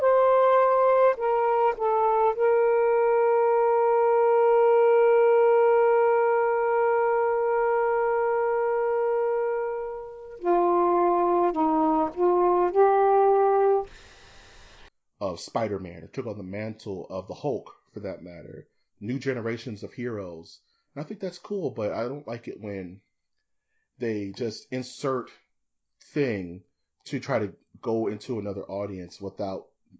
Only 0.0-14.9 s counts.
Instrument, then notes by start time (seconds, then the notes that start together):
saxophone
0.00 C5
1.16 A#4
1.77 A4
2.34 A#4
10.39 F4
11.52 D#4
12.14 F4
12.71 G4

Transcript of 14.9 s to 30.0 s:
of Spider-Man, or took on the mantle of the Hulk for that matter. New generations of heroes. And I think that's cool, but I don't like it when they just insert thing to try to go into another audience without